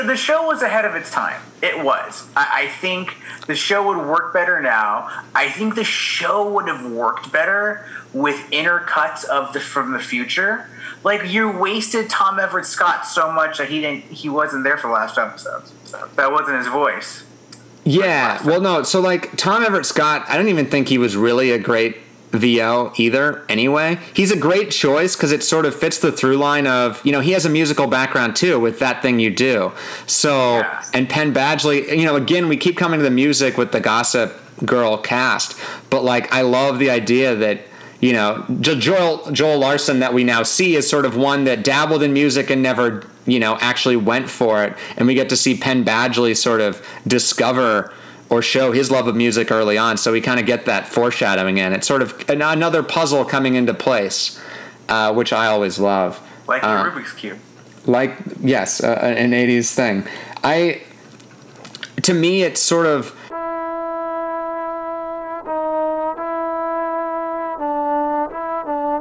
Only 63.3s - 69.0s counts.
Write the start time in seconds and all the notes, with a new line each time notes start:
63.30 E4
65.46 D#4
66.16 E4
67.58 D4
68.30 E4
68.65 D4